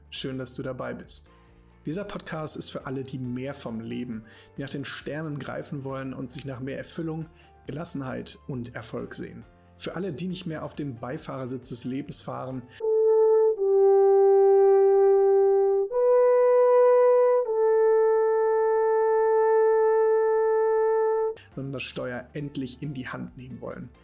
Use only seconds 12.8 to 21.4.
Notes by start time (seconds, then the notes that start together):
12.80 A4
13.56 G4
15.90 B4
17.45 A4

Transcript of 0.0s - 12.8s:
Schön, dass du dabei bist. Dieser Podcast ist für alle, die mehr vom Leben, die nach den Sternen greifen wollen und sich nach mehr Erfüllung, Gelassenheit und Erfolg sehen. Für alle, die nicht mehr auf dem Beifahrersitz des Lebens fahren,